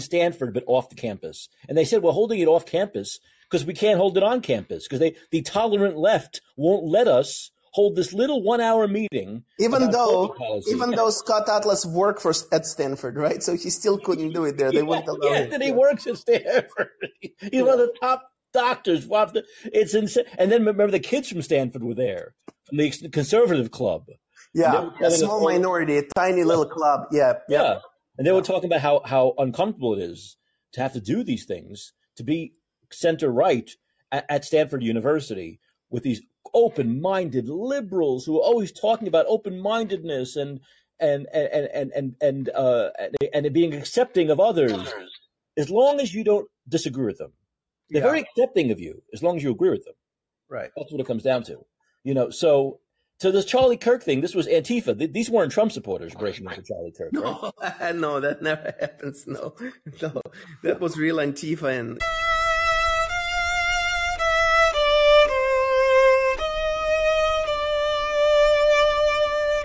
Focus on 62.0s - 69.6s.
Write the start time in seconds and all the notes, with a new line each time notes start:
62.00 E5
63.09 F5
64.18 E5
64.73 D5
65.27 C5
66.38 D#5
67.45 D5